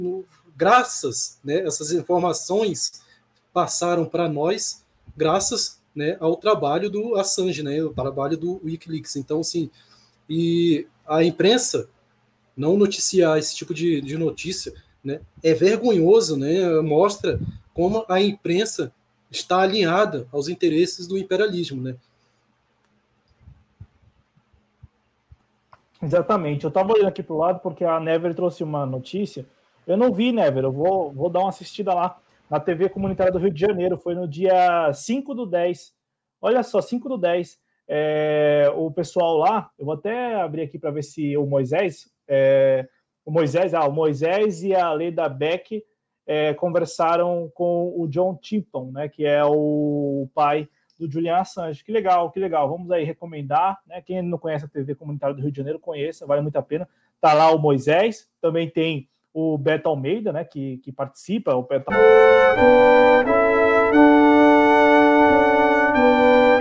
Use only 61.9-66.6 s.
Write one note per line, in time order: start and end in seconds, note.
61.90 62.58 A3
61.90 62.55 A4
61.90 62.55 C5
61.90 62.56 F#5
62.55 63.25 B3
62.55 63.22 D4
62.55 63.23 B4
62.55 63.24 G5
63.25 63.90 C#4
63.25 63.93 E4
63.25 65.95 A4
63.25 63.92 E5
63.90 65.25 D4
63.90 66.60 D4
63.90 65.94 F#5
65.28 65.95 C#4
65.94 66.60 B3
65.94 66.60 B4
65.94 66.60 G5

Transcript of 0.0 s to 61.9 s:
graças, né, essas informações passaram para nós graças né, ao trabalho do Assange, né, o trabalho do Wikileaks. Então, assim, e a imprensa não noticiar esse tipo de, de notícia né, é vergonhoso, né, mostra como a imprensa está alinhada aos interesses do imperialismo. Né. Exatamente. Eu estava olhando aqui para o lado porque a Never trouxe uma notícia. Eu não vi, Never. Eu vou, vou dar uma assistida lá na TV Comunitária do Rio de Janeiro. Foi no dia 5 do 10. Olha só, 5 do 10. É, o pessoal lá, eu vou até abrir aqui para ver se o Moisés, é, o Moisés, ah, o Moisés e a Leda Beck é, conversaram com o John Tipton, né, que é o pai do Julian Assange. Que legal, que legal. Vamos aí recomendar, né? Quem não conhece a TV Comunitária do Rio de Janeiro, conheça, vale muito a pena. Tá lá o Moisés, também tem o Beto Almeida, né, que, que participa, o Beto